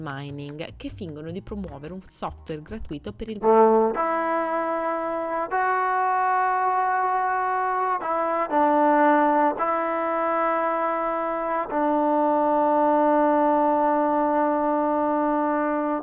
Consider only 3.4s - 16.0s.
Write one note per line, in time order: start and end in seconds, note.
3.42 3.94 A3
3.94 5.50 E4
5.50 8.00 F#4
8.00 8.49 E4
8.49 9.55 D4
9.58 11.69 E4
11.70 16.03 D4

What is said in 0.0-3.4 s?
mining che fingono di promuovere un software gratuito per il